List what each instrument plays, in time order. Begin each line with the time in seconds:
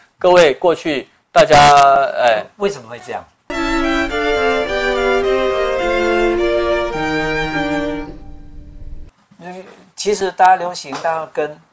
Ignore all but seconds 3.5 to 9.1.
3.50 cello C#4, viola E4, violin E5 A5
3.83 violin G5
4.09 cello D4, viola A4, violin D5 F5
4.34 cello C4
4.66 cello B3, viola G4, violin G5
4.95 violin F5
5.23 cello C4, violin C5 D#5
5.50 cello A#3
5.78 cello A3, viola F4, violin F5
6.37 cello A#3, violin A#4 D5
6.91 cello D#3, viola D#4, violin G5
7.53 viola D4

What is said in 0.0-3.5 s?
各位过去大家呃，为什么会这样？